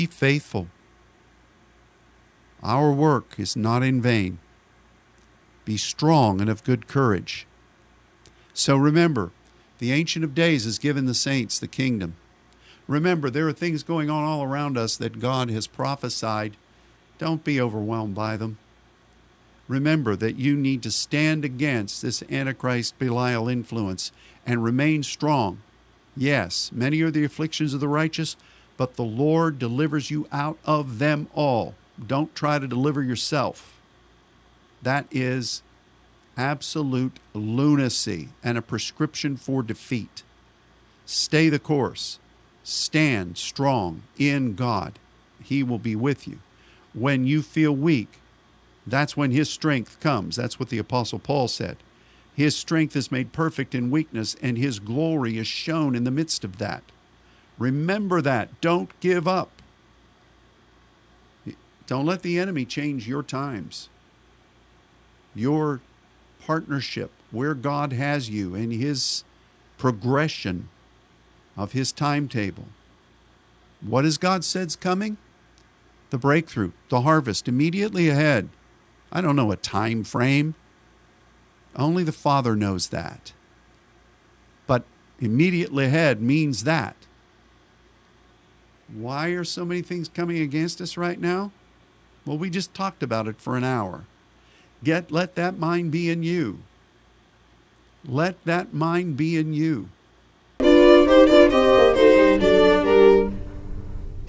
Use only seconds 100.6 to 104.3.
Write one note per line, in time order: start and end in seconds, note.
100.60 101.06 D4
100.60 101.06 F4
100.60 101.04 B4
100.60 101.08 D5
101.04 101.28 D#4
101.04 101.29 G4
101.04 101.27 C5
101.04 101.26 C5
101.26 101.51 D4
101.26 101.51 F4
101.26 101.49 B4
101.26 101.49 D5
101.49 101.73 C4
101.49 101.95 G4
101.49 101.94 C5
101.49 101.94 D#5
101.77 101.96 A#3
101.94 102.16 A3
101.94 102.38 D#4
101.94 102.17 F#4
101.94 102.38 C5
102.16 102.38 G3
102.16 102.39 G4
102.38 102.83 F#3
102.38 103.27 D4
102.38 102.81 A4
102.38 102.84 D5
102.81 103.27 G3
102.81 103.25 G4
102.81 103.28 A#4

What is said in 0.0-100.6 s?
faithful. Our work is not in vain. Be strong and of good courage. So remember, the Ancient of Days has given the saints the kingdom. Remember, there are things going on all around us that God has prophesied. Don't be overwhelmed by them remember that you need to stand against this Antichrist Belial influence and remain strong. Yes, many are the afflictions of the righteous, but the Lord delivers you out of them all. Don't try to deliver yourself. That is absolute lunacy and a prescription for defeat. Stay the course. Stand strong in God. He will be with you. When you feel weak, that's when his strength comes. That's what the Apostle Paul said. His strength is made perfect in weakness, and his glory is shown in the midst of that. Remember that. Don't give up. Don't let the enemy change your times, your partnership, where God has you in His progression of His timetable. What has God said's coming? The breakthrough, the harvest, immediately ahead. I don't know a time frame. Only the Father knows that. But immediately ahead means that. Why are so many things coming against us right now? Well, we just talked about it for an hour. Get let that mind be in you. Let that mind be in you.